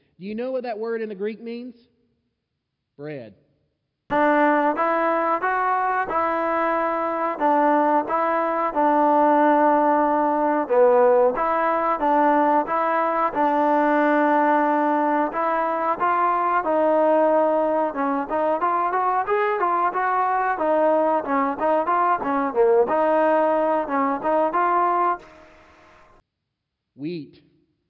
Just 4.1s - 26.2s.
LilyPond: \new Staff \with { instrumentName = "trombone" } { \time 4/4 \tempo 4 = 91 d'4 e'4 fis'4 e'4~ | e'4 d'4 e'4 d'4~ | d'2 b4 e'4 | d'4 e'4 d'2~ |
d'4 e'4 f'4 dis'4~ | dis'4 cis'8 dis'8 f'8 fis'8 gis'8 f'8 | fis'4 dis'4 cis'8 dis'8 f'8 cis'8 | ais8 dis'4. cis'8 dis'8 f'4 | }